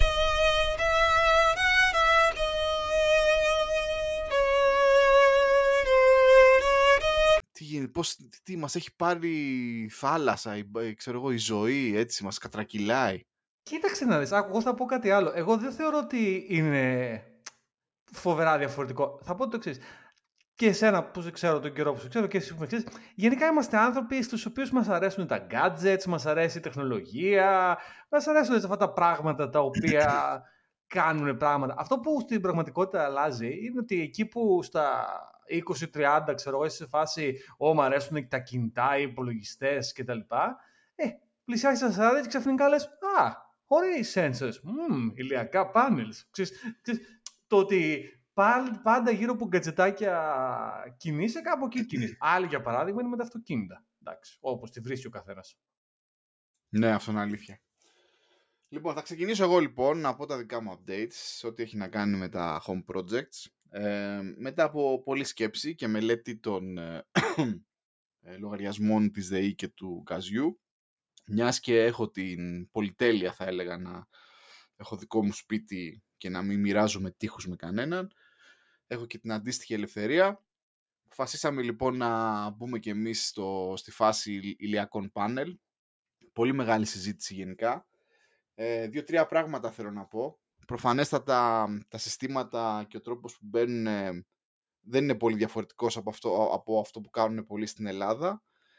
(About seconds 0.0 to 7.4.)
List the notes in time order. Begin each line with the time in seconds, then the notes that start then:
0.00 D#5
0.78 E5
1.55 F#5
1.93 E5
2.36 D#5
4.30 C#5
5.85 C5
6.61 C#5
7.00 D#5